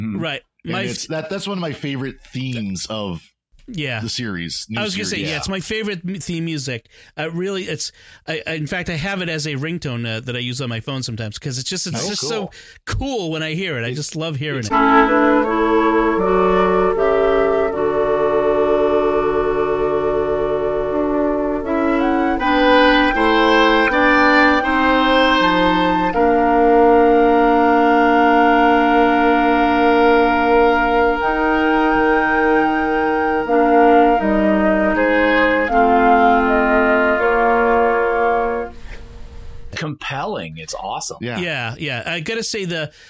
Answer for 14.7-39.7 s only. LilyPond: <<
  \new Staff \with { instrumentName = "flute" } { \time 4/4 \tempo 4 = 80 a'8 b'8 cis''4 d''4 e''4 | d''1~ | d''4~ d''16 e''8 fis''8 g''4.~ g''16~ | g''2~ g''16 a''4 f''8.~ |
f''1~ | f''2 g''2~ | g''4 f''4 dis''4 c''4 | f''4 dis''4 cis''2 | }
  \new Staff \with { instrumentName = "oboe" } { \time 4/4 e'4 a'2.~ | a'1~ | a'2~ a'16 b'4 c''8.~ | c''16 d''4 c''2 ais'8.~ |
ais'1~ | ais'1~ | ais'2. gis'4 | f'1 | }
  \new Staff \with { instrumentName = "clarinet" } { \time 4/4 cis'8 d'8 e'4 fis'4 g'4 | fis'1~ | fis'4~ fis'16 e'4 d'4 e'8.~ | e'16 d'4 dis'2 d'8.~ |
d'1~ | d'2 dis'2~ | dis'4 d'4 dis'2 | c'2 ais2 | }
  \new Staff \with { instrumentName = "bassoon" } { \time 4/4 a2 fis4 cis4 | d1~ | d16 d'4 cis'4 b4 a8.~ | a16 b4 c'4 f4 ais8.~ |
ais1~ | ais2 dis'4 dis4~ | dis4 ais4 g4 gis4 | a2 ais2 | }
>>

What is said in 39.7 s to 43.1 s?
It's compelling it's awesome Yeah. yeah, yeah. I gotta say the